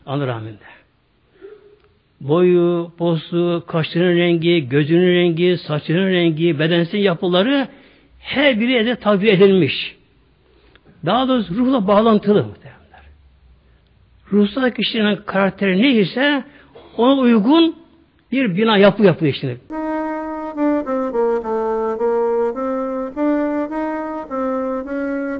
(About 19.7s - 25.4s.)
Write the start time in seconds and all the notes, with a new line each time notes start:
19.70 D#4
20.55 D4
20.85 C4
21.12 A#3
21.42 A3
21.97 A#3
22.53 C4
23.15 D4
23.69 D#4
24.29 C4
24.84 C#4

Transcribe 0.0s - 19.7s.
Allah rahminde. Boyu, postu, kaşlarının rengi, gözünün rengi, saçının rengi, bedensel yapıları her biri de tabir edilmiş. Daha doğrusu ruhla bağlantılı muhtemelenler. Ruhsal kişinin karakteri neyse ona uygun bir bina yapı yapıyor işte.